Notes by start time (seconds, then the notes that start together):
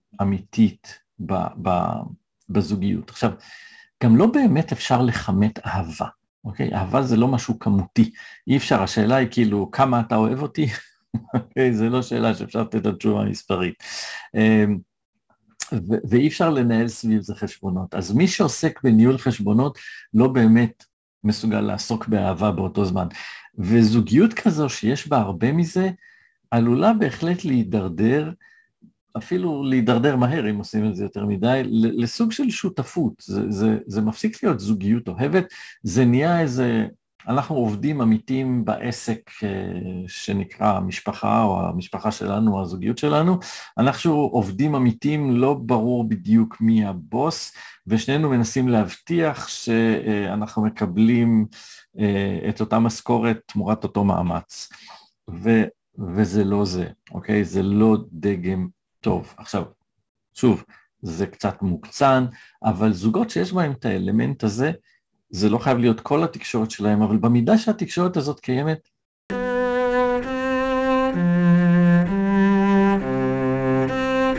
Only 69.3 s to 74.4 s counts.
69.30 B3
70.23 C4
71.13 F3
72.07 G3
73.00 C3
73.88 C4